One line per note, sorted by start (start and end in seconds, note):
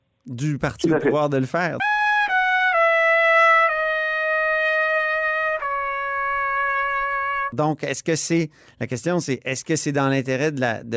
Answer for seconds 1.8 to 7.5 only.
1.80 2.28 G#5
2.28 2.73 F#5
2.73 3.68 E5
3.68 5.58 D#5
5.61 7.51 C#5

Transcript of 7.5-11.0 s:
Donc, est-ce que c'est la question, c'est est-ce que c'est dans l'intérêt de la de